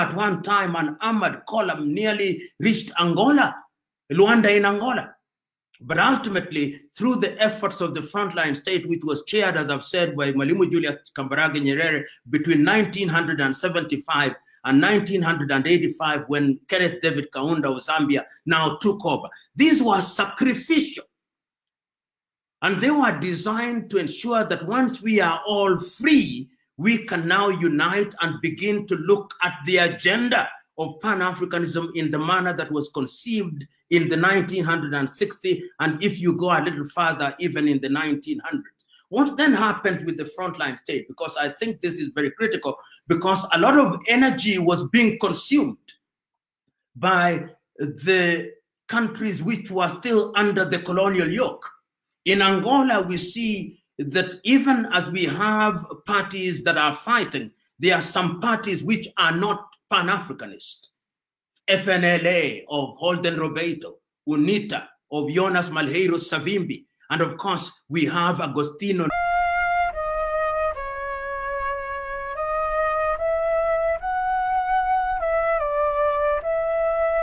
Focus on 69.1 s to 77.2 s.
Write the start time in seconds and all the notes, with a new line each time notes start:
69.10 F5
69.93 D#5
70.75 C#5
72.35 D#5
73.17 E5
74.00 F#5
75.20 E5
75.59 D5
76.42 E5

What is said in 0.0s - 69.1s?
at one time an armored column nearly reached Angola, Luanda in Angola. But ultimately, through the efforts of the frontline state, which was chaired, as I've said, by Mwalimu Julius Kambarage Nyerere between 1975 and 1985, when Kenneth David Kaunda of Zambia now took over, these were sacrificial. And they were designed to ensure that once we are all free, we can now unite and begin to look at the agenda of Pan Africanism in the manner that was conceived in the 1960, and if you go a little further, even in the 1900s. What then happened with the frontline state? Because I think this is very critical, because a lot of energy was being consumed by the countries which were still under the colonial yoke. In Angola, we see that even as we have parties that are fighting, there are some parties which are not Pan Africanist. FNLA of Holden Roberto, UNITA of Jonas Malheiro Savimbi, and of course, we have Agostinho